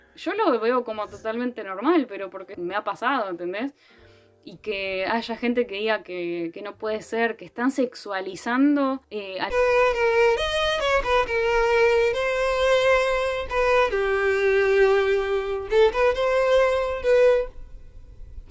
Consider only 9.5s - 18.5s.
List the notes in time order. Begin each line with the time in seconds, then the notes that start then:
9.50 B4
9.93 A#4
10.37 D#5
10.80 C#5
11.03 B4
11.26 A#4
12.13 C5
13.50 B4
13.90 G4
15.70 A4
15.93 B4
16.14 C5
17.02 B4